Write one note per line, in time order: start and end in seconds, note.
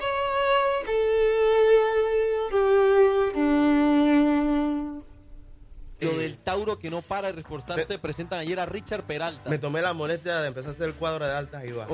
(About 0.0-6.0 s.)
0.00 0.83 C#5
0.86 2.50 A4
2.50 3.33 G4
3.33 5.00 D4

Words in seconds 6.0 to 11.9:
Y lo del Tauro que no para de reforzarse. Te- Presentan ayer a Richard Peralta. Me tomé la molestia de empezar a hacer el cuadro de altas y bajas.